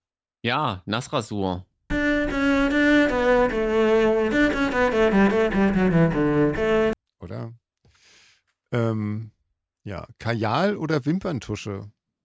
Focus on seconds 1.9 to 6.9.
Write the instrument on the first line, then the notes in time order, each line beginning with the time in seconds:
cello
1.90 D4
2.30 C#4
2.71 D4
3.09 B3
3.51 A3
4.31 D4
4.53 C#4
4.72 B3
4.91 A3
5.12 G3
5.30 A3
5.53 G3
5.74 F#3
5.91 E3
6.14 D3
6.56 A3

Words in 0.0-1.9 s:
ja, Nassrasur.